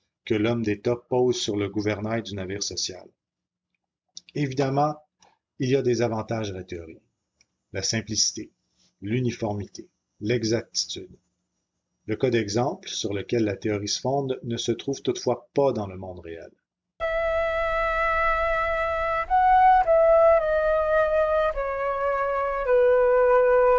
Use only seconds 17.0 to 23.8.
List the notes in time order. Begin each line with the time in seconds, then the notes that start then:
17.00 E5
19.27 F#5
19.85 E5
20.40 D#5
21.53 C#5
22.66 B4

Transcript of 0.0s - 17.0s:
que l'homme d'État pose sur le gouvernail du navire social. Évidemment, il y a des avantages à la théorie. La simplicité, l'uniformité, l'exactitude. Le cas d'exemple sur lequel la théorie se fonde ne se trouve toutefois pas dans le monde réel.